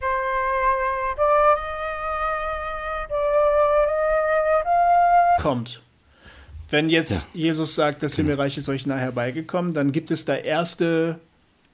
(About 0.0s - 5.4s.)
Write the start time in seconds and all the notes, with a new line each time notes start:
0.01 C5
1.17 D5
1.55 D#5
3.09 D5
3.86 D#5
4.64 F5